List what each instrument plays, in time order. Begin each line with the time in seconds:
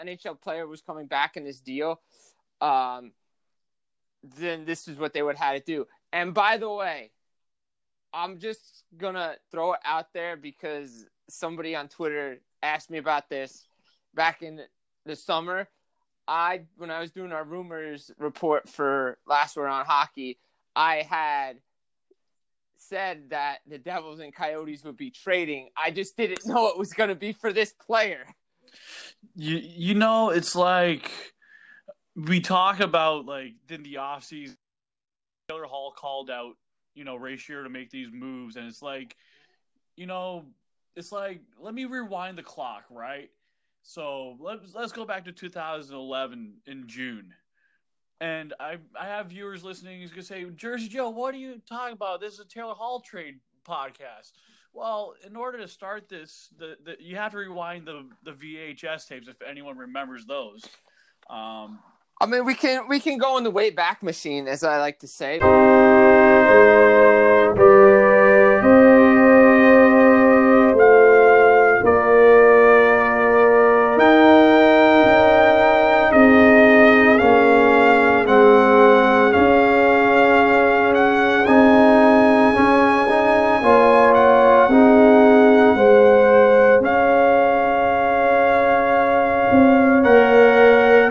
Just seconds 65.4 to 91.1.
65.40 tuba C4, trombone D#4, horn G4, trumpet C5
66.45 tuba G#3, horn C5
67.55 tuba G3, trombone G4, horn B4, trumpet D5
68.61 tuba C4, horn C5, trumpet D#5
70.73 tuba A3, trombone F4, trumpet F5
71.83 tuba A#3, horn A#4, trumpet D5
73.96 trombone D#4, tuba D#4, trumpet G5
75.05 tuba C#4
76.10 tuba C4, horn G#4, trumpet D#5
77.18 tuba A#3, trombone C#4, trumpet F5
78.25 tuba G#3, trombone C4, trumpet F#5
79.30 trombone C#4, trumpet F5
79.36 tuba C#4
80.94 trumpet F#5
81.45 tuba C4, trombone D#4, trumpet G#5
82.53 trombone C#4, tuba C#4
83.08 trombone D#4
83.62 tuba A#3, trombone F4, horn C#5
84.14 trumpet F#5
84.67 tuba C4, trombone D#4, horn G#4
85.74 tuba G#3, trombone G#4, horn C5
86.80 tuba C#4, horn C#5, trumpet F5
89.50 tuba C4
90.03 tuba A#3, trombone A#4, trumpet F#5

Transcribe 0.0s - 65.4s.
NHL player was coming back in this deal, um, then this is what they would have to do. And by the way, I'm just gonna throw it out there because somebody on Twitter asked me about this back in the summer. I when I was doing our rumors report for last word on hockey, I had said that the Devils and Coyotes would be trading. I just didn't know it was going to be for this player. You you know, it's like we talk about like in the offseason, Taylor Hall called out, you know, Shero to make these moves, and it's like, you know, it's like let me rewind the clock, right? So let's let's go back to 2011 in June, and I I have viewers listening who's gonna say, Jersey Joe, what are you talking about? This is a Taylor Hall trade podcast. Well, in order to start this, the, the you have to rewind the the VHS tapes if anyone remembers those. Um, I mean, we can we can go in the way back machine, as I like to say.